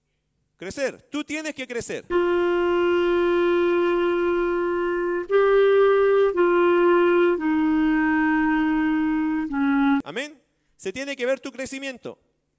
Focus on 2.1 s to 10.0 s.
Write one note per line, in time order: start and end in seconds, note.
2.10 5.25 F4
5.29 6.33 G4
6.33 7.37 F4
7.37 9.47 D#4
9.48 10.00 C#4